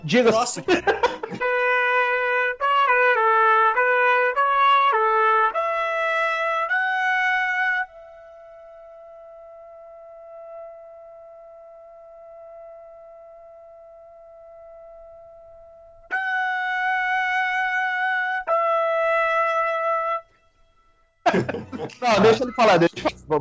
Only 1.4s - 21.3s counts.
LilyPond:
\new Staff \with { instrumentName = "trumpet" } { \time 4/4 \tempo 4 = 102 b'2 cis''8 b'8 a'4 | b'4 cis''4 a'4 e''4~ | e''4 fis''2 e''4~ | e''1~ |
e''1~ | e''1~ | e''4 fis''2.~ | fis''4 e''2. | }